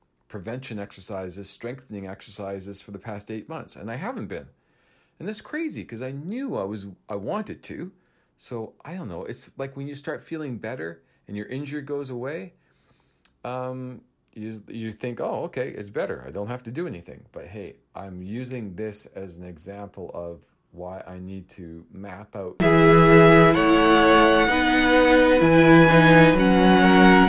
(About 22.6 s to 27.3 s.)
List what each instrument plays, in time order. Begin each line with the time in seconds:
22.60 cello E3, viola E4, violin G#4 E5
23.54 cello A3, violin C#5 F#5
24.47 cello B3, viola D#4, violin B4
25.39 cello E3, viola E4, violin G#5
25.89 viola D#4
26.33 cello F#3, viola C#4, violin F#5
26.82 violin A#4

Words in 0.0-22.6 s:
prevention exercises, strengthening exercises for the past eight months, and I haven't been. And that's crazy because I knew I was I wanted to. So I don't know. It's like when you start feeling better and your injury goes away, um, you you think, oh, okay, it's better. I don't have to do anything. But hey, I'm using this as an example of why I need to map out